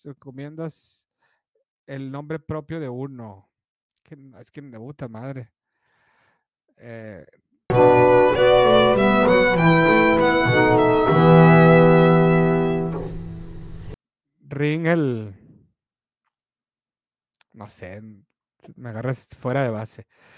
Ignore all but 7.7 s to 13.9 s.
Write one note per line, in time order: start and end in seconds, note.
7.70 8.31 B2
7.70 8.34 D4
7.70 8.32 F#4
7.70 8.35 B4
8.32 8.64 B3
8.32 8.96 F#4
8.32 10.47 B4
8.32 8.96 D5
8.64 8.93 A3
8.93 9.23 G3
8.93 9.57 B3
8.93 9.27 E5
9.27 9.54 F#3
9.27 9.56 F#5
9.54 9.85 E3
9.54 10.49 E4
9.54 10.18 G5
9.87 10.18 A3
10.18 10.45 B3
10.18 10.77 F#5
10.45 11.07 B2
10.45 11.10 D#4
10.45 11.10 A4
10.77 12.91 E5
11.10 12.94 E3
11.10 12.94 B3
11.10 12.93 G4